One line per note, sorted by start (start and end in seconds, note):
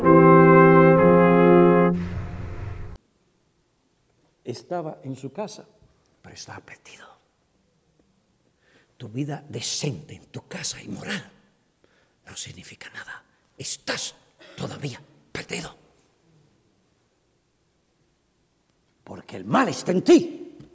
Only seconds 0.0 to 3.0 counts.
0.00 0.99 E3
0.00 1.94 C4
0.00 0.99 G4
0.00 0.97 C5
0.97 1.96 F3
0.97 1.96 F4
0.97 1.94 G#4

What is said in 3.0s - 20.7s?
Estaba en su casa, pero estaba perdido. Tu vida decente en tu casa y moral no significa nada. Estás todavía perdido. Porque el mal está en ti.